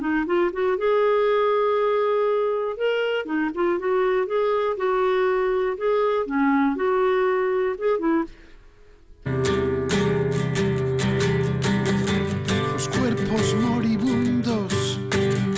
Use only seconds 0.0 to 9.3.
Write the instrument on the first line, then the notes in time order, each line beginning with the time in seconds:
clarinet
0.00 D#4
0.26 F4
0.52 F#4
0.77 G#4
2.77 A#4
3.25 D#4
3.54 F4
3.79 F#4
4.26 G#4
4.77 F#4
5.77 G#4
6.26 C#4
6.75 F#4
7.78 G#4
7.99 E4